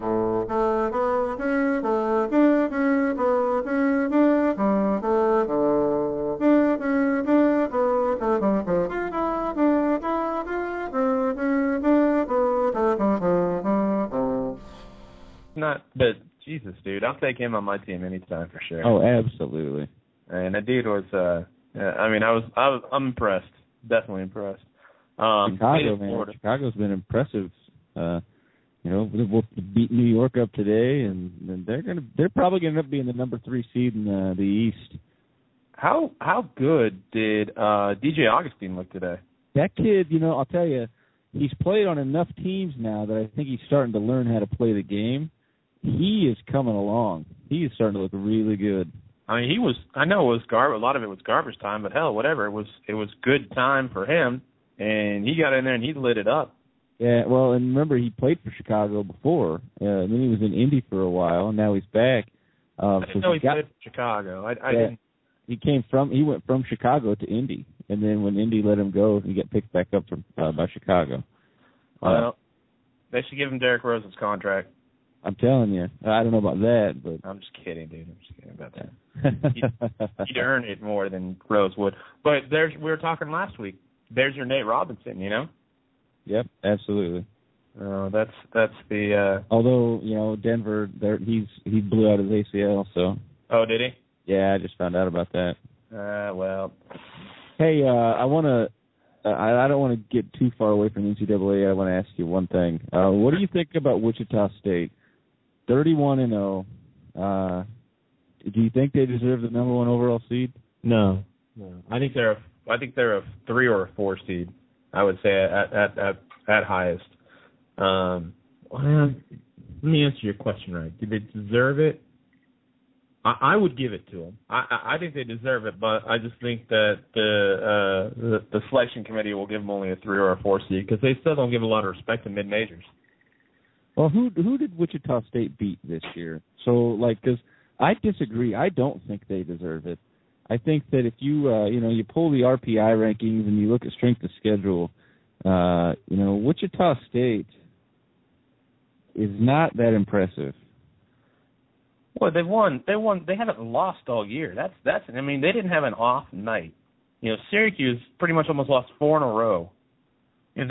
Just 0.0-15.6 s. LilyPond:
\new Staff \with { instrumentName = "bassoon" } { \time 4/4 \tempo 4 = 132 a,4 a4 b4 cis'4 | a4 d'4 cis'4 b4 | cis'4 d'4 g4 a4 | d2 d'4 cis'4 |
d'4 b4 a8 g8 f8 f'8 | e'4 d'4 e'4 f'4 | c'4 cis'4 d'4 b4 | a8 g8 f4 g4 c4 | }